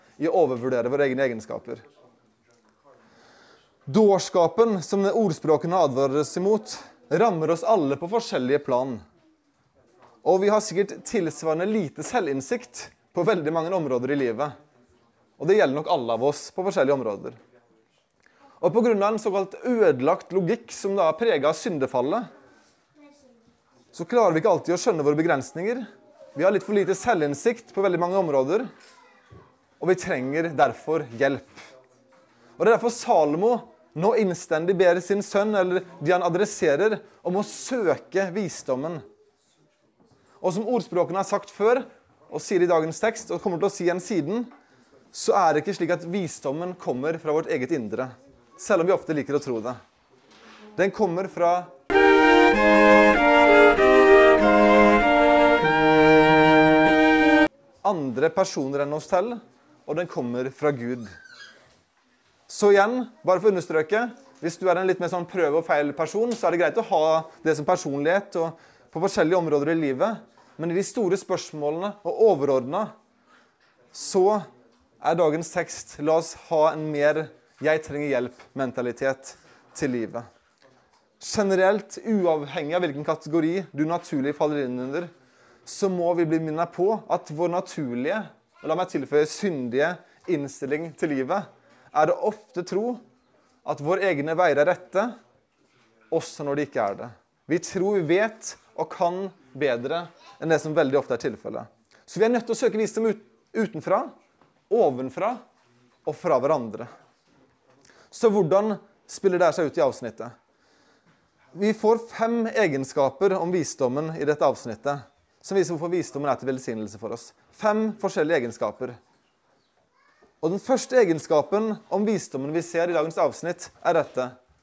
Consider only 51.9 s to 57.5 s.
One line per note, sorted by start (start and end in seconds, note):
51.90 52.51 D#4
51.90 52.21 G4
51.90 52.54 A#4
51.90 52.54 G5
52.22 52.53 F4
52.51 53.13 G#3
52.51 53.15 D#4
52.51 53.15 C5
52.51 53.14 G#5
53.14 53.77 A#3
53.14 53.76 D4
53.14 53.46 A#4
53.14 53.76 F5
53.46 53.76 G#4
53.76 54.07 C4
53.76 54.99 D#4
53.76 54.38 G4
53.76 54.38 D#5
54.07 54.38 A#3
54.39 55.00 G#3
54.39 55.01 C5
54.39 55.63 F5
54.99 55.62 A#3
54.99 55.61 D4
54.99 57.47 A#4
55.62 56.86 D#3
55.62 57.18 D#4
55.62 57.47 G5
56.88 57.47 D#4
57.19 57.47 D4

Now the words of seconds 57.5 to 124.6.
andre personer enn oss selv, og den kommer fra Gud. Så igjen, bare for å understreke, hvis du er en litt mer sånn prøve og feil-person, så er det greit å ha det som personlighet og på forskjellige områder i livet. Men i de store spørsmålene og overordna så er dagens tekst La oss ha en mer 'jeg trenger hjelp'-mentalitet til livet generelt, uavhengig av hvilken kategori du naturlig faller inn under, så må vi bli minnet på at vår naturlige, og la meg tilføye syndige, innstilling til livet er å ofte tro at våre egne veier er rette, også når de ikke er det. Vi tror vi vet og kan bedre enn det som veldig ofte er tilfellet. Så vi er nødt til å søke visdom utenfra, ovenfra og fra hverandre. Så hvordan spiller det seg ut i avsnittet? Vi får fem egenskaper om visdommen i dette avsnittet som viser hvorfor visdommen er til velsignelse for oss. Fem forskjellige egenskaper. Og Den første egenskapen om visdommen vi ser i dagens avsnitt, er dette.